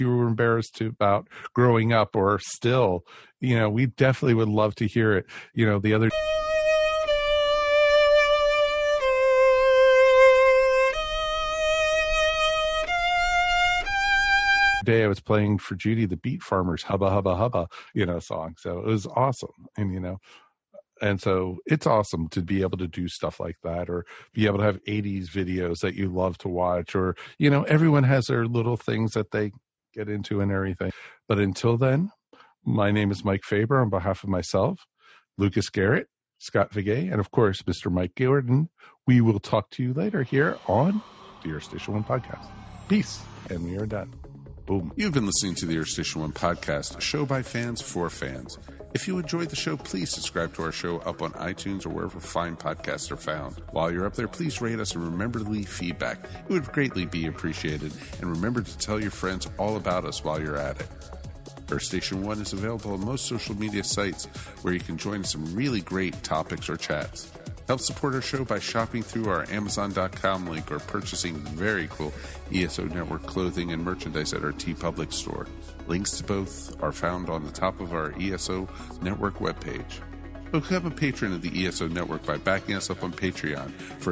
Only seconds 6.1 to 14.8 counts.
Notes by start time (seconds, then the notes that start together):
6.10 D#5
7.06 D5
9.00 C5
10.93 D#5
12.87 F5
13.85 G5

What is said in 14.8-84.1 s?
day I was playing for Judy the Beat Farmers Hubba Hubba Hubba, you know, song. So it was awesome. And, you know, and so it's awesome to be able to do stuff like that or be able to have 80s videos that you love to watch or you know everyone has their little things that they get into and everything. But until then my name is mike faber on behalf of myself lucas garrett scott Viguie and of course mr mike gordon we will talk to you later here on the Earth station one podcast. Peace and we are done. Boom. You've been listening to the Earth Station One podcast, a show by fans for fans. If you enjoyed the show, please subscribe to our show up on iTunes or wherever fine podcasts are found. While you're up there, please rate us and remember to leave feedback. It would greatly be appreciated. And remember to tell your friends all about us while you're at it. Earth Station One is available on most social media sites where you can join some really great topics or chats. Help support our show by shopping through our Amazon.com link or purchasing very cool ESO Network clothing and merchandise at our TeePublic store. Links to both are found on the top of our ESO Network webpage. Become a patron of the ESO Network by backing us up on Patreon for